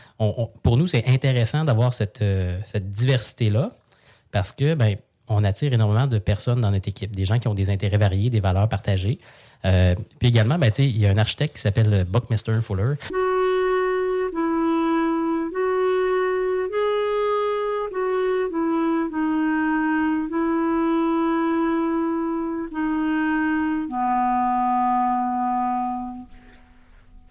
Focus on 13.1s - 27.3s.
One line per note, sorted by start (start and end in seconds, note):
13.10 14.30 F#4
14.32 15.51 E4
15.51 16.69 F#4
16.69 17.89 G#4
17.90 18.49 F#4
18.49 19.09 E4
19.09 20.28 D#4
20.28 22.68 E4
22.71 23.87 D#4
23.87 26.27 B3